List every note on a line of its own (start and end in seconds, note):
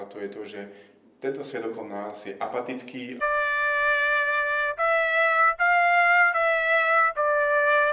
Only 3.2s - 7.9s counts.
3.20 4.76 D5
4.77 5.56 E5
5.58 6.33 F5
6.33 7.12 E5
7.16 7.93 D5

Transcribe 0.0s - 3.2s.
a to je to, že tento svet okolo nás je apatický,